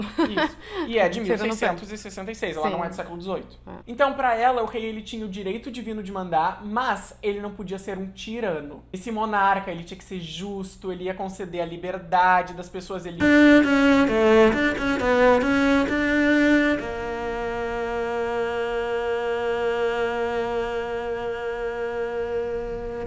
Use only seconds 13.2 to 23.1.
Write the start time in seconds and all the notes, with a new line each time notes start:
13.20 D4
13.64 C#4
14.08 A3
14.53 D4
14.78 C#4
15.00 B3
15.41 C#4
15.88 D4
16.79 A#3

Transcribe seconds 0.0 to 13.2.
Isso. E é de 1666, ela Sim. não é do século XVIII. É. Então, para ela, o rei ele tinha o direito divino de mandar, mas ele não podia ser um tirano. Esse monarca, ele tinha que ser justo, ele ia conceder a liberdade das pessoas, ele